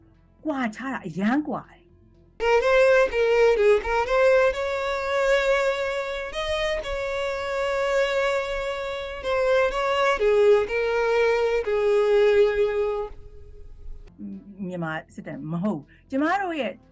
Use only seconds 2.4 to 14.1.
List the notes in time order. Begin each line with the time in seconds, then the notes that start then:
2.40 A#4
2.60 C5
3.11 A#4
3.56 G#4
3.83 A#4
4.06 C5
4.53 C#5
6.32 D#5
6.83 C#5
9.22 C5
9.71 C#5
10.19 G#4
10.67 A#4
11.64 G#4